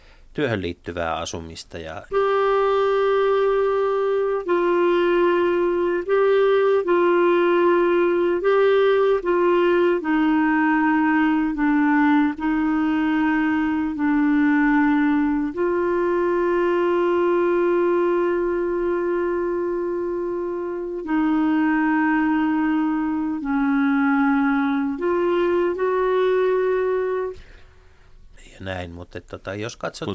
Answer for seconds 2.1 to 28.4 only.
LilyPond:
\new Staff \with { instrumentName = "clarinet" } { \time 4/4 \tempo 4 = 76 g'2. f'4~ | f'4 g'4 f'2 | g'4 f'4 dis'2 | d'4 dis'2 d'4~ |
d'4 f'2.~ | f'1 | dis'2. cis'4~ | cis'4 f'4 fis'2 | }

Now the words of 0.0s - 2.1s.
työhön liittyvää asumista ja,